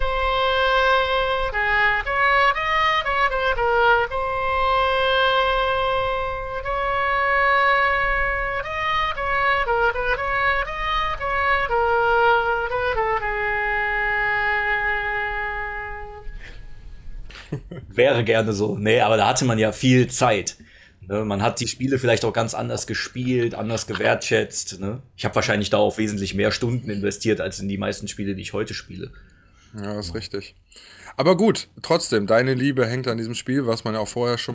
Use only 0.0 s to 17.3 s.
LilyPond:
\new Staff \with { instrumentName = "oboe" } { \time 4/4 \tempo 4 = 118 c''2. gis'4 | cis''4 dis''4 cis''8 c''8 ais'4 | c''1~ | c''4 cis''2.~ |
cis''4 dis''4 cis''4 ais'8 b'8 | cis''4 dis''4 cis''4 ais'4~ | ais'4 b'8 a'8 gis'2~ | gis'1 | }